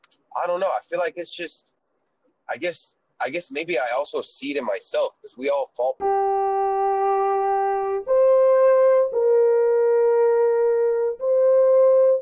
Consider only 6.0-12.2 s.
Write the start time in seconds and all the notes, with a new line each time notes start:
6.00 G4
8.06 C5
9.12 A#4
11.19 C5